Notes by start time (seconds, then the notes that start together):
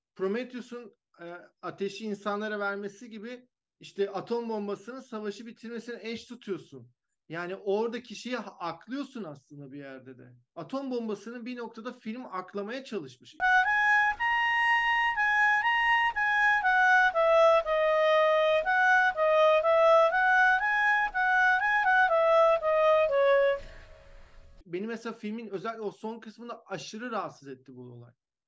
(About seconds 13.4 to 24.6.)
13.40 F#5
13.64 G#5
14.18 A#5
15.15 G#5
15.62 A#5
16.14 G#5
16.62 F#5
17.13 E5
17.64 D#5
18.64 F#5
19.14 D#5
19.62 E5
20.11 F#5
20.59 G#5
21.13 F#5
21.60 G#5
21.84 F#5
22.08 E5
22.60 D#5
23.08 C#5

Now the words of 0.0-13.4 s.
Prometheus'un e, ateşi insanlara vermesi gibi işte atom bombasının savaşı bitirmesine eş tutuyorsun. Yani orada kişiyi aklıyorsun aslında bir yerde de. Atom bombasının bir noktada film aklamaya çalışmış.